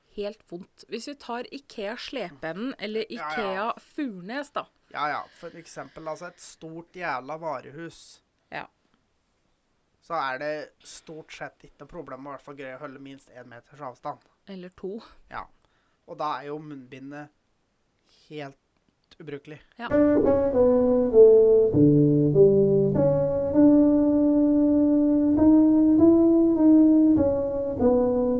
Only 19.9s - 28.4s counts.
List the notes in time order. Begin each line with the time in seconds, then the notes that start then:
19.90 D4
20.24 C#4
20.52 B3
21.11 A3
21.73 D3
22.33 G3
22.94 C#4
23.53 D4
25.37 D#4
25.98 E4
26.55 D#4
27.16 C#4
27.79 B3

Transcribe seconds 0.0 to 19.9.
helt vondt. Hvis vi tar Ikea Slependen eller Ja, ja. Ikea Furnes, da. Ja ja, for eksempel altså et stort jævla varehus. Så er det stort sett ikke noe problem å hvert fall greie å holde minst én meters avstand. Eller to. Ja. Og da er jo munnbindet helt ubrukelig Ja.